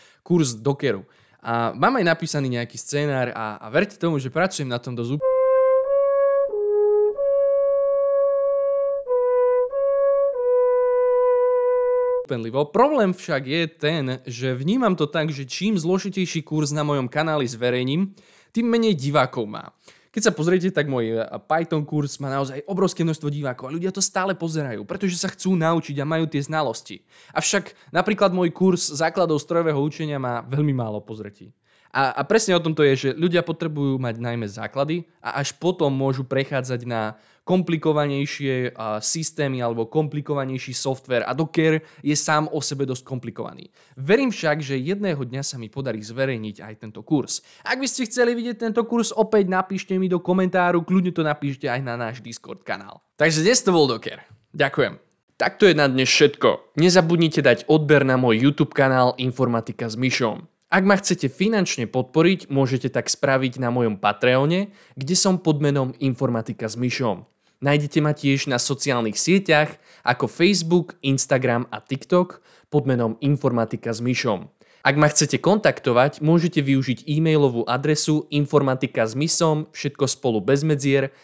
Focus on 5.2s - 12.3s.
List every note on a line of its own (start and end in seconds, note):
5.20 5.84 C5
5.84 6.47 C#5
6.49 7.13 G#4
7.15 9.06 C#5
9.06 9.69 B4
9.69 10.33 C#5
10.33 12.25 B4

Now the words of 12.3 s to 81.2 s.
úpenlivo. Problém však je ten, že vnímam to tak, že čím zložitejší kurz na mojom kanáli zverejním, tým menej divákov má. Keď sa pozriete, tak môj Python kurz má naozaj obrovské množstvo divákov a ľudia to stále pozerajú, pretože sa chcú naučiť a majú tie znalosti. Avšak napríklad môj kurz základov strojového učenia má veľmi málo pozretí. A, a presne o tom to je, že ľudia potrebujú mať najmä základy a až potom môžu prechádzať na komplikovanejšie systémy alebo komplikovanejší software a Docker je sám o sebe dosť komplikovaný. Verím však, že jedného dňa sa mi podarí zverejniť aj tento kurz. Ak by ste chceli vidieť tento kurz, opäť napíšte mi do komentáru, kľudne to napíšte aj na náš Discord kanál. Takže dnes to bol Docker. Ďakujem. Takto je na dnes všetko. Nezabudnite dať odber na môj YouTube kanál Informatika s Myšom. Ak ma chcete finančne podporiť, môžete tak spraviť na mojom Patreone, kde som pod menom Informatika s Myšom. Nájdete ma tiež na sociálnych sieťach ako Facebook, Instagram a TikTok pod menom Informatika s Myšom. Ak ma chcete kontaktovať, môžete využiť e-mailovú adresu informatika s mysom, všetko spolu bez medzier,